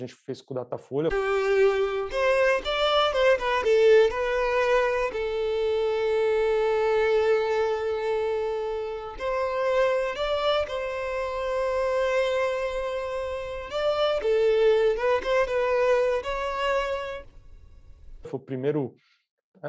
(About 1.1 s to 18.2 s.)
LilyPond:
\new Staff \with { instrumentName = "violin" } { \time 4/4 \tempo 4 = 119 g'2 c''4 d''4 | c''8 b'8 a'4 b'2 | a'1~ | a'1 |
c''2 d''4 c''4~ | c''1~ | c''4 d''4 a'4. b'8 | c''8 b'4. cis''2 | }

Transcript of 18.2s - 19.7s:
foi o primeiro, é,